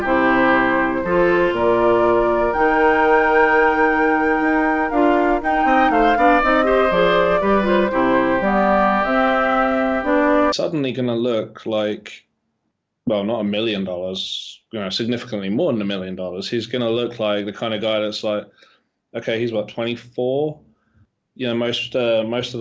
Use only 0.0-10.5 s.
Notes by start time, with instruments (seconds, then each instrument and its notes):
0.00 bassoon C3, clarinet E4, oboe G4
0.06 flute C5
1.04 bassoon F3, clarinet F4, oboe A4
1.52 bassoon A#2, oboe A#4, flute D5
2.52 bassoon D#3, clarinet D#4, flute G5
4.40 bassoon D#4
4.90 bassoon D4, clarinet F4, flute F5
5.41 clarinet D#4, bassoon D#4, flute G5
5.64 bassoon C4, oboe D#5
5.89 bassoon A3, oboe C5, flute F5
6.16 bassoon B3, clarinet D4, oboe D5
6.42 bassoon C4, clarinet D#4, flute D#5
6.63 clarinet G4, oboe C5
6.91 bassoon F3, clarinet G#4, flute D5
7.40 bassoon G3, clarinet G4, oboe B4
7.63 clarinet F4, flute C5
7.91 bassoon C3, clarinet E4, oboe G4
8.41 bassoon G3, clarinet B3, flute D5
9.04 bassoon C4, clarinet C4, flute E5
10.03 bassoon B3, clarinet D4, flute D5